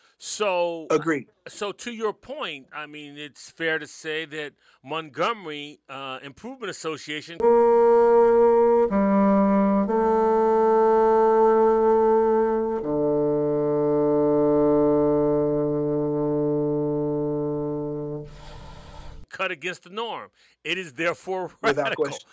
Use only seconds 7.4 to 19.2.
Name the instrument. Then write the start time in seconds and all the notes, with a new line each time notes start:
bassoon
7.40 A#3
8.89 G3
9.86 A3
12.82 D3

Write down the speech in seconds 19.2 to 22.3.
cut against the norm. It is therefore radical.